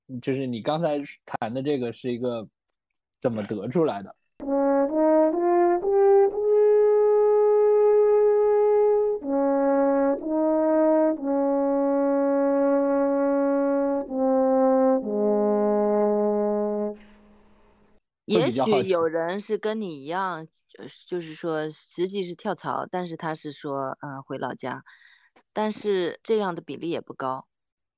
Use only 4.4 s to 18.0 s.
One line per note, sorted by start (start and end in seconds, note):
4.40 4.88 C#4
4.88 5.32 D#4
5.32 5.80 F4
5.82 6.30 G4
6.32 9.21 G#4
9.21 10.18 C#4
10.20 11.16 D#4
11.16 14.06 C#4
14.08 15.02 C4
15.02 16.95 G#3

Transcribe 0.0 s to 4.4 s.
就是你刚才谈的这个是一个怎么得出来的？